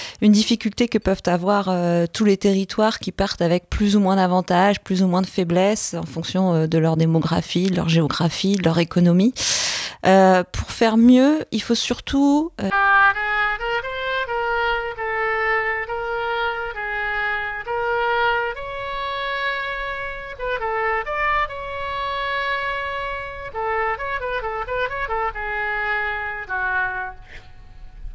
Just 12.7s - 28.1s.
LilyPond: \new Staff \with { instrumentName = "oboe" } { \time 4/4 \tempo 4 = 133 g'4 gis'4 ais'8 c''4 ais'8~ | ais'4 a'2 ais'4~ | ais'4 gis'2 ais'4~ | ais'4 cis''2.~ |
cis''4 b'8 a'4 d''4 cis''8~ | cis''1 | a'4 cis''8 b'8 a'8 b'8 cis''8 a'8 | gis'2~ gis'8 fis'4. | }